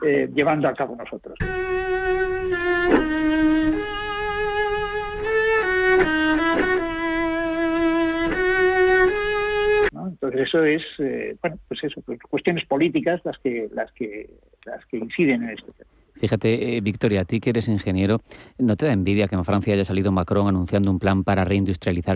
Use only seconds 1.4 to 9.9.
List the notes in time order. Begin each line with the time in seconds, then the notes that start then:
1.42 F#4
2.52 F4
2.97 D#4
3.72 G#4
5.25 A4
5.62 F#4
6.03 D#4
6.38 E4
6.61 F#4
6.77 E4
8.33 F#4
9.08 G#4